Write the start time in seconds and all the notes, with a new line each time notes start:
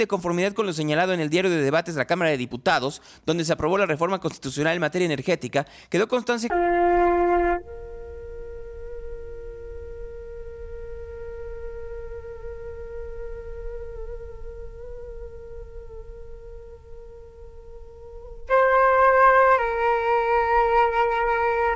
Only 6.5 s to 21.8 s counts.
6.50 F4
7.57 A#4
18.49 C5
19.58 A#4